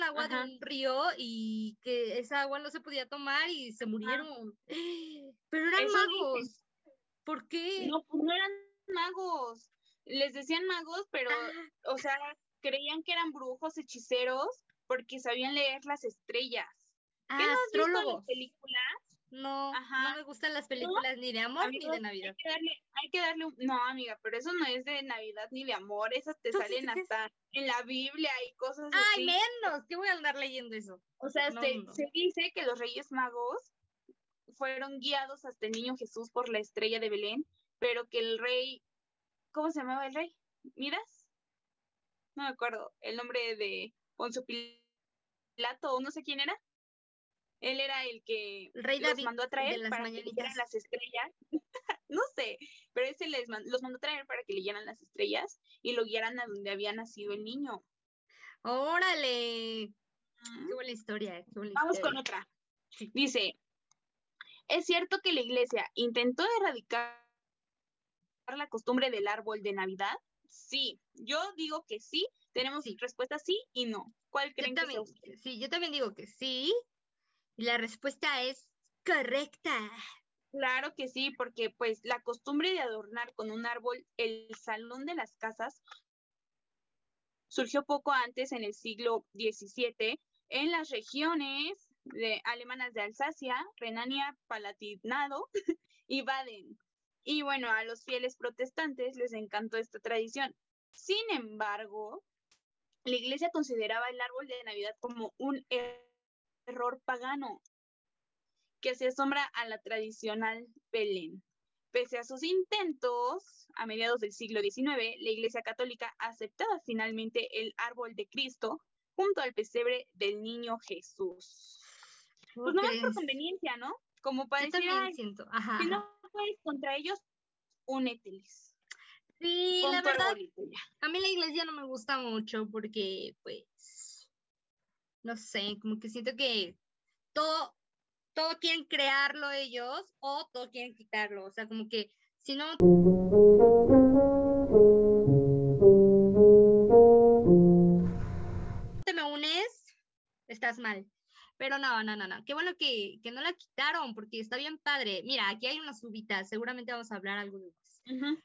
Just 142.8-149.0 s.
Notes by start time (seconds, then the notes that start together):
142.80 F3
143.03 F#3
143.31 G#3
143.59 A#3
143.89 C4
144.13 C#4
144.72 G#3
145.26 C#3
145.80 G3
146.34 G#3
146.89 A#3
147.45 F3